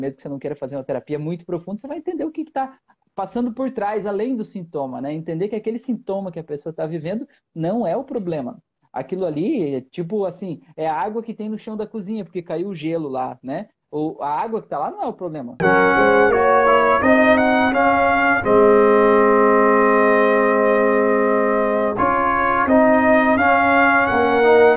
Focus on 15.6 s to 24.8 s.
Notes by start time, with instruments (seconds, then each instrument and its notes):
15.60 tuba F#3, trombone C#4, horn A#4, trumpet F#5
15.96 tuba G#3, horn C5
16.28 tuba A#3, trombone F#4, trumpet C#5, horn C#5
16.66 trombone E4
17.01 tuba C4, trombone D#4, horn G#4, trumpet D#5
17.37 trumpet F#5
17.72 tuba C#4, trombone C#4, trumpet F5
18.42 tuba G#3, trombone C4, trumpet D#5
21.97 tuba C#4, trombone F4, trumpet C#5
22.66 tuba C4, trombone D#4, trumpet D#5
23.36 tuba C#4, trombone C#4, trumpet F5
24.06 tuba A#3, horn A#4, trumpet F#5
24.43 trombone D#4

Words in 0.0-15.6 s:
Mesmo que você não queira fazer uma terapia muito profunda, você vai entender o que está passando por trás, além do sintoma, né? Entender que aquele sintoma que a pessoa está vivendo não é o problema. Aquilo ali, tipo assim, é a água que tem no chão da cozinha, porque caiu o gelo lá, né? O, a água que está lá não é o problema.